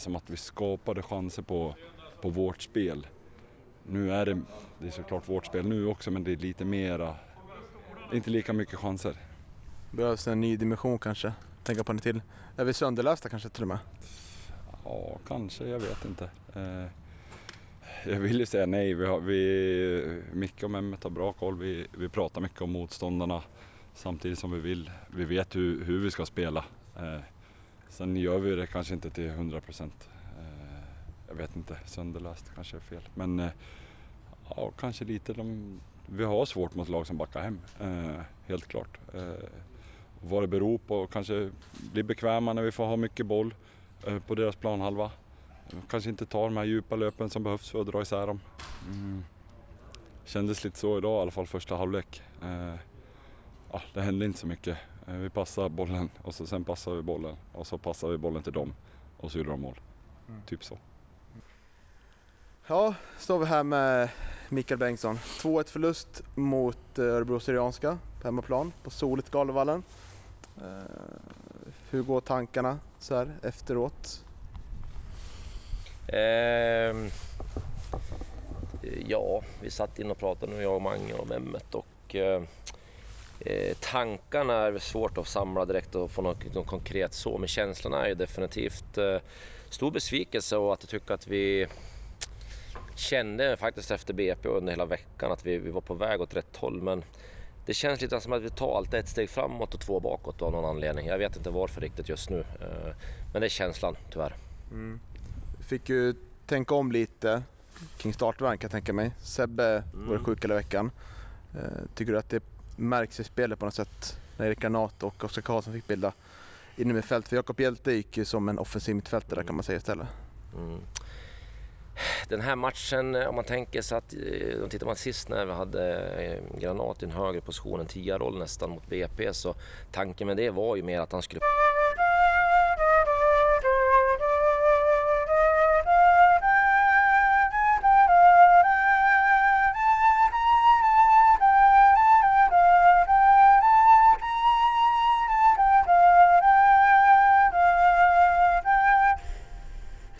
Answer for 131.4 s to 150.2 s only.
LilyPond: \new Staff \with { instrumentName = "flute" } { \time 4/4 \tempo 4 = 108 d''4 f''4. dis''8 d''4 | c''4 d''2 dis''4 | f''4 g''2 gis''8 g''8 | f''4 g''2 a''4 |
ais''4 a''4 g''4 a''8 g''8 | f''4 g''4 a''4 ais''4~ | ais''4 a''8 g''8 f''4 g''4~ | g''4 f''2 g''4 | }